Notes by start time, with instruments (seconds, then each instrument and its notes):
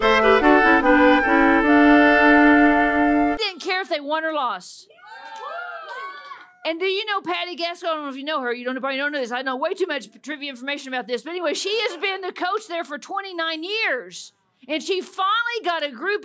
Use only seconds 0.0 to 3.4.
0.00 bassoon A3, clarinet A4, oboe C5, flute E5
0.22 clarinet G4, oboe B4
0.39 bassoon D4, clarinet F#4, oboe A4, flute F#5
0.62 bassoon C#4, clarinet E4
0.80 bassoon B3, clarinet D4, oboe B4, flute G5
1.22 bassoon C#4, clarinet E4, oboe A4
1.62 bassoon D4, clarinet D4, flute F5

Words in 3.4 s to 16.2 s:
didn't care if they won or lost. And do you know Patty Gasso? I don't know if you know her. You don't probably don't know this. I know way too much trivia information about this. But anyway, she has been the coach there for 29 years. And she finally got a group